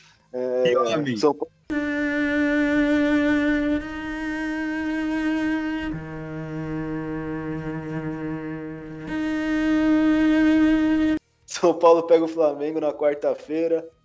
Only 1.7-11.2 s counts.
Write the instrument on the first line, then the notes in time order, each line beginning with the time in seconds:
cello
1.70 D4
3.80 D#4
5.92 D#3
9.07 D#4